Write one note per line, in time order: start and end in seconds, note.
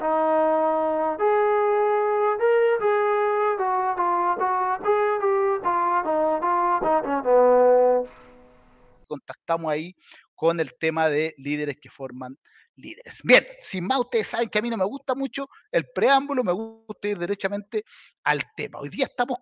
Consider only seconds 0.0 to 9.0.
0.00 1.18 D#4
1.18 2.39 G#4
2.39 2.79 A#4
2.80 3.58 G#4
3.58 3.96 F#4
3.96 4.37 F4
4.39 4.79 F#4
4.84 5.20 G#4
5.20 5.60 G4
5.64 6.04 F4
6.04 6.41 D#4
6.41 6.82 F4
6.83 7.03 D#4
7.03 7.23 C#4
7.23 8.04 B3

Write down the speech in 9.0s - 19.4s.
contactamos ahí con el tema de líderes que forman líderes. Bien, sin más, ustedes saben que a mí no me gusta mucho el preámbulo, me gusta ir derechamente al tema. Hoy día estamos